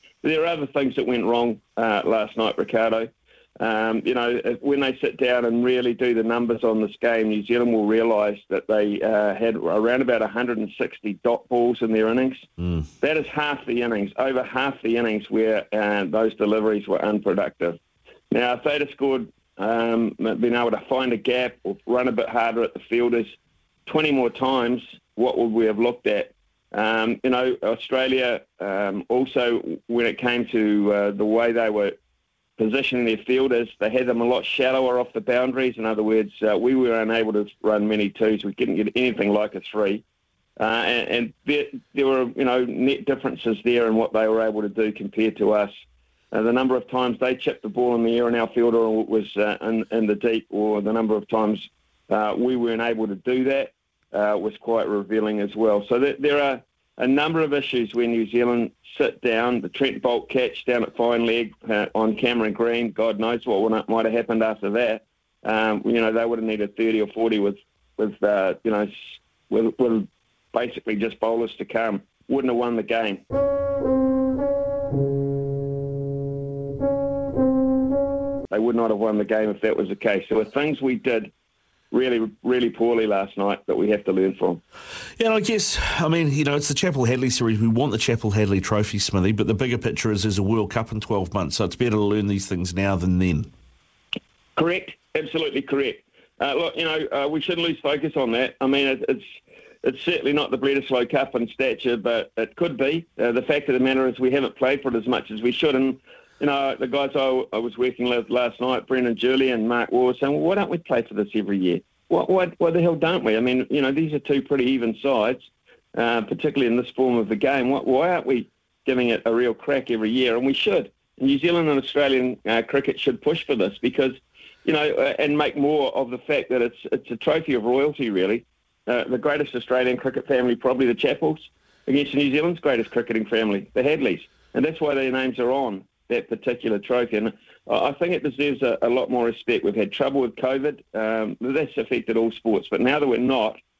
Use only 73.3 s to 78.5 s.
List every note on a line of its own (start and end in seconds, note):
73.31 73.83 C#4
73.83 74.37 C4
74.37 74.91 C#4
74.91 76.79 C#3
76.79 77.33 C#4
77.35 77.89 C4
77.89 78.43 C#4